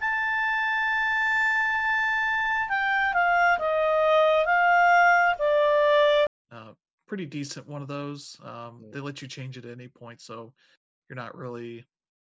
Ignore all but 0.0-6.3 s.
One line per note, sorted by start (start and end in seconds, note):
0.00 2.69 A5
2.69 3.13 G5
3.13 3.58 F5
3.58 4.45 D#5
4.45 5.34 F5
5.38 6.27 D5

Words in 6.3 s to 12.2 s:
uh pretty decent one of those um Mm. they let you change it at any point so you're not really